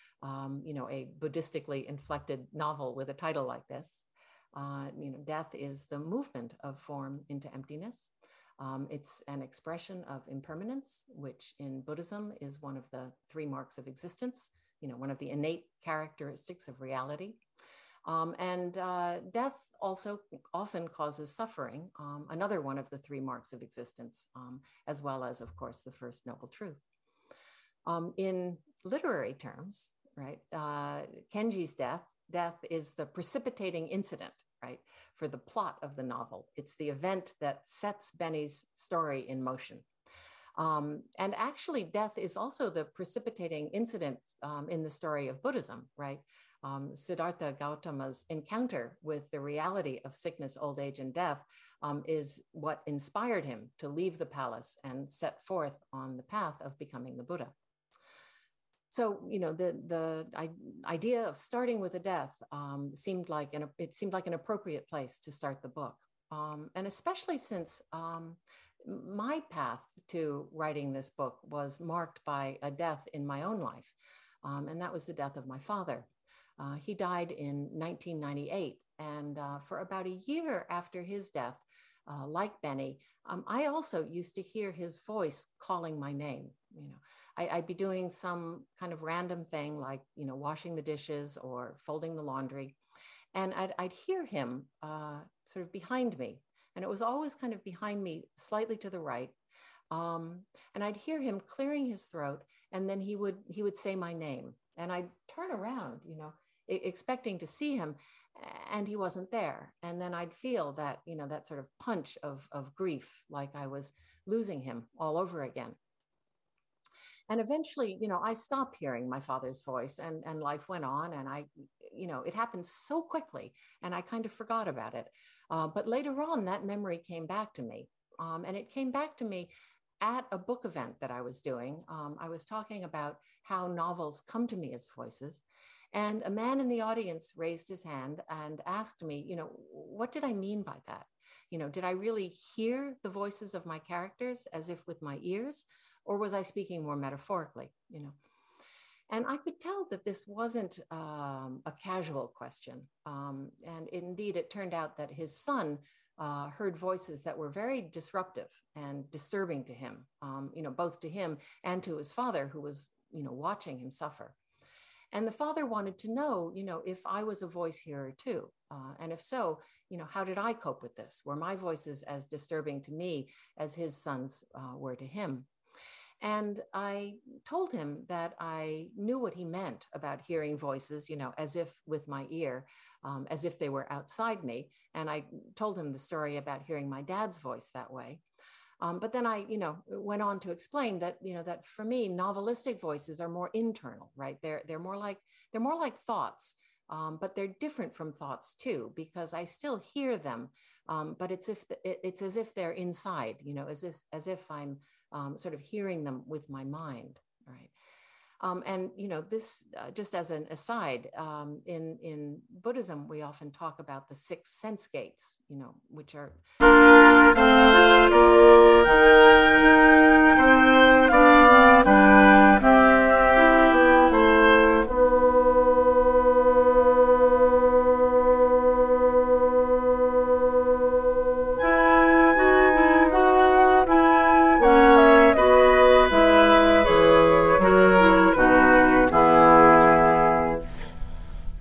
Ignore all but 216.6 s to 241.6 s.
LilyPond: <<
  \new Staff \with { instrumentName = "flute" } { \time 4/4 \tempo 4 = 80 ais'4 f''4 d''4 g''4~ | g''2 f''4 g''4 | e''4. g''8 fis''2~ | fis''1~ |
fis''1 | gis''2 fis''4 gis''4 | fis''8 e''8 dis''4 e''4 cis''4~ | cis''4 b'4 gis'2 | }
  \new Staff \with { instrumentName = "oboe" } { \time 4/4 f'4 c''4 ais'2~ | ais'4 c''4 d''4 b'4 | g'2 c''4 b'4~ | b'1~ |
b'1~ | b'1 | cis''4 b'2. | ais'4 fis'4 e'2 | }
  \new Staff \with { instrumentName = "clarinet" } { \time 4/4 d'4 c'8 f'4. dis'4~ | dis'2 d'8 c'8 d'4 | c'4 e'2 dis'4~ | dis'1~ |
dis'1 | e'4 fis'8 e'8 fis'4 e'4 | cis'4 fis'4 e'4 gis'4 | fis'8 e'8 dis'4 b2 | }
  \new Staff \with { instrumentName = "bassoon" } { \time 4/4 ais4 a4 ais4 dis4 | dis'4 c'4 b4 g4 | c'4. b8 a4 b4~ | b1~ |
b1 | e'4 dis'2 e'4 | ais4 b4 gis4 e4 | fis4 b,4 e2 | }
>>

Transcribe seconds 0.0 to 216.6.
um, you know, a Buddhistically inflected novel with a title like this. Uh, you know, death is the movement of form into emptiness. Um, it's an expression of impermanence, which in Buddhism is one of the three marks of existence, you know, one of the innate characteristics of reality. Um, and uh, death also often causes suffering, um, another one of the three marks of existence, um, as well as, of course, the first noble truth. Um, in literary terms, right, uh, Kenji's death, death is the precipitating incident, right, for the plot of the novel. It's the event that sets Benny's story in motion. Um, and actually, death is also the precipitating incident um, in the story of Buddhism, right? Um, Siddhartha Gautama's encounter with the reality of sickness, old age, and death um, is what inspired him to leave the palace and set forth on the path of becoming the Buddha. So, you know, the the idea of starting with a death um, seemed like an it seemed like an appropriate place to start the book. Um, and especially since um, my path to writing this book was marked by a death in my own life, um, and that was the death of my father. Uh, he died in 1998, and uh, for about a year after his death, uh, like Benny, um, I also used to hear his voice calling my name. You know, I, would be doing some kind of random thing like you know washing the dishes or folding the laundry, and I'd, I'd hear him uh, sort of behind me. And it was always kind of behind me, slightly to the right. Um, and I'd hear him clearing his throat, and then he would he would say my name, and I'd turn around, you know, expecting to see him, and he wasn't there. And then I'd feel that you know that sort of punch of of grief, like I was losing him all over again. And eventually, you know, I stopped hearing my father's voice and, and life went on. And I, you know, it happened so quickly and I kind of forgot about it. Uh, but later on, that memory came back to me. Um, and it came back to me at a book event that I was doing, um, I was talking about how novels come to me as voices. And a man in the audience raised his hand and asked me, you know, what did I mean by that? You know, did I really hear the voices of my characters as if with my ears, or was I speaking more metaphorically? You know, and I could tell that this wasn't um, a casual question. Um, and indeed, it turned out that his son uh, heard voices that were very disruptive and disturbing to him, um, you know, both to him and to his father, who was, you know, watching him suffer. And the father wanted to know, you know, if I was a voice hearer too. Uh, and if so, you know, how did I cope with this? Were my voices as disturbing to me as his sons uh, were to him? And I told him that I knew what he meant about hearing voices, you know, as if with my ear, um, as if they were outside me. And I told him the story about hearing my dad's voice that way. Um, but then I, you know, went on to explain that, you know, that for me, novelistic voices are more internal, right? They're they're more like they're more like thoughts um, but they're different from thoughts too because I still hear them, um, but it's if the, it, it's as if they're inside, you know, as if as if I'm um, sort of hearing them with my mind, right? Um, and you know, this uh, just as an aside, um, in in Buddhism, we often talk about the six sense gates, you know, which are